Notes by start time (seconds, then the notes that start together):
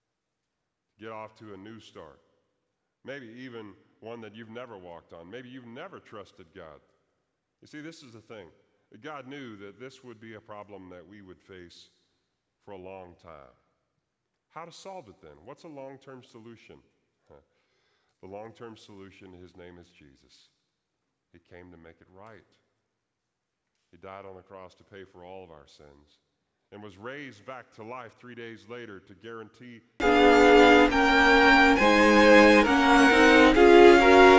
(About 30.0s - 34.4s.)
30.00 B3 D4 G#4 F5
30.88 A#3 C#4 A#4 G5
31.76 G#3 D#4 C5 G#5
32.62 A#3 C#4 A#4 F#5
33.10 C4 D#4
33.54 C#4 F4 G#4 F5
34.00 F#4 A#4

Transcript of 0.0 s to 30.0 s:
Get off to a new start. Maybe even one that you've never walked on. Maybe you've never trusted God. You see, this is the thing. God knew that this would be a problem that we would face for a long time. How to solve it then? What's a long term solution? The long term solution, his name is Jesus. He came to make it right. He died on the cross to pay for all of our sins and was raised back to life three days later to guarantee